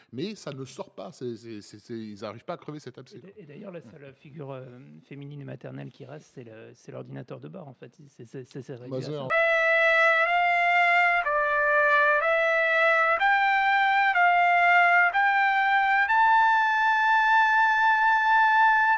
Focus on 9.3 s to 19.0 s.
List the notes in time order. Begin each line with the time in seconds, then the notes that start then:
9.30 E5
10.26 F5
11.24 D5
12.21 E5
13.19 G5
14.14 F5
15.12 G5
16.08 A5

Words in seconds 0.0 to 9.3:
mais ça ne sort pas. C'est- c'est- c'est- c'est- ils n'arrivent pas à crever cet Et abcès. d- Et d'ailleurs, la seule figure euh, féminine et maternelle qui reste, c'est le- c'est l'ordinateur de bord, en fait. C'est- c'est- c'est- c'est réduit à Mother, ça.